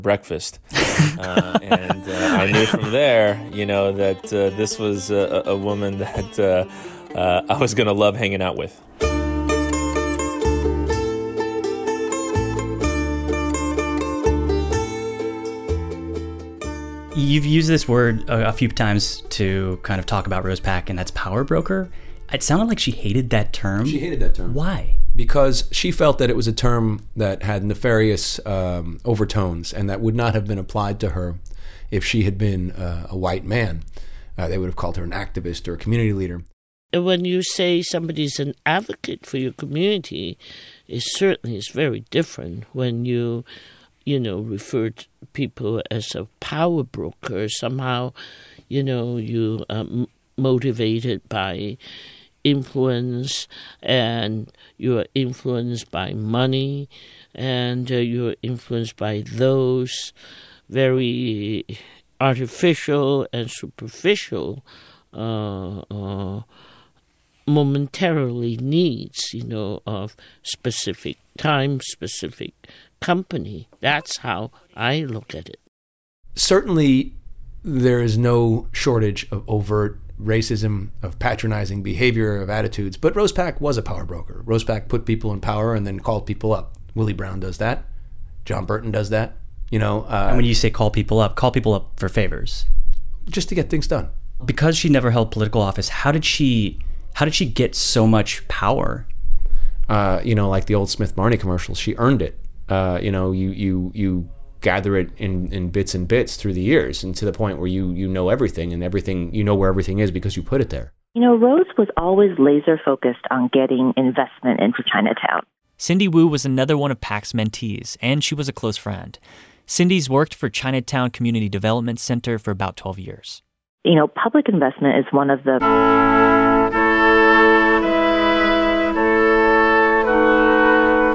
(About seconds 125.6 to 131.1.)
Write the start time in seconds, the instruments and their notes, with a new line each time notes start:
125.60 bassoon A2, clarinet C#4, oboe E4, flute A4
126.71 bassoon A3, clarinet E4, oboe A4, flute C#5
127.81 bassoon G#3, oboe B4, flute E5
128.94 bassoon A3, oboe A4, flute C#5
130.03 clarinet D#4, oboe F#4, flute B4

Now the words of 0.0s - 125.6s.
breakfast. uh, and uh, I knew from there, you know, that uh, this was a, a woman that uh, uh, I was going to love hanging out with. You've used this word a, a, few times to kind of talk about Rose Pak, and that's power broker. It sounded like she hated that term. She hated that term. Why? Because she felt that it was a term that had nefarious um, overtones and that would not have been applied to her if she had been uh, a white man. Uh, they would have called her an activist or a community leader. And When you say somebody's an advocate for your community, it certainly is very different when you you know, referred people as a power broker. Somehow, you know, you are motivated by influence and you are influenced by money and uh, you're influenced by those very artificial and superficial uh, uh, momentarily needs, you know, of specific time, specific company. That's how I look at it. Certainly, there is no shortage of overt racism, of patronizing behavior, of attitudes. But Rose Pak was a power broker. Rose Pak put people in power and then called people up. Willie Brown does that. John Burton does that. You know. Uh, and when you say call people up, call people up for favors, just to get things done. Because she never held political office, how did she? How did she get so much power? Uh, you know, like the old Smith Barney commercials, she earned it uh, you know, you you you gather it in, in bits and bits through the years, and to the point where you you know everything and everything you know where everything is because you put it there. You know, Rose was always laser focused on getting investment into Chinatown. Cindy Wu was another one of Pak's mentees, and she was a close friend. Cindy's worked for Chinatown Community Development Center for about 12 years. You know, public investment is one of the